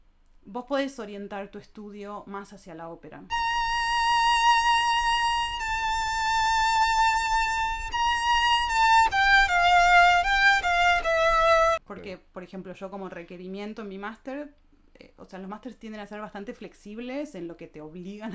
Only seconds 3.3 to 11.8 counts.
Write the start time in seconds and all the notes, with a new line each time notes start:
3.30 A#5
5.59 A5
7.92 A#5
8.69 A5
9.11 G5
9.48 F5
10.23 G5
10.62 F5
11.03 E5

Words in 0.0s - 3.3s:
vos podés orientar tu estudio más hacia la ópera.